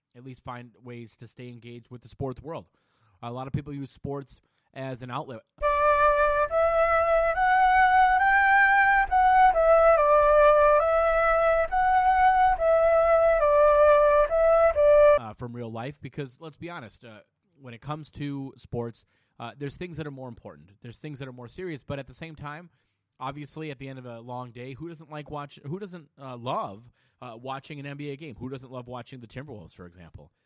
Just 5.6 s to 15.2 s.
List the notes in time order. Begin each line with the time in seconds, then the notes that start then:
5.61 D5
6.49 E5
7.34 F#5
8.18 G5
9.09 F#5
9.53 E5
9.97 D5
10.79 E5
11.69 F#5
12.58 E5
13.39 D5
14.29 E5
14.74 D5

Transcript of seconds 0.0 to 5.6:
at least find ways to stay engaged with the sports world. A lot of people use sports as an outlet